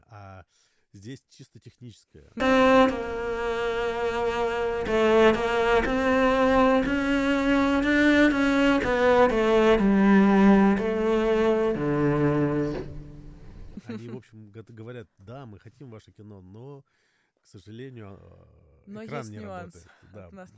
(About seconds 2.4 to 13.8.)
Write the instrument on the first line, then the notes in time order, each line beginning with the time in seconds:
cello
2.40 C4
2.89 A#3
4.86 A3
5.34 A#3
5.85 C4
6.85 C#4
7.83 D4
8.31 C#4
8.84 B3
9.30 A3
9.79 G3
10.78 A3
11.75 D3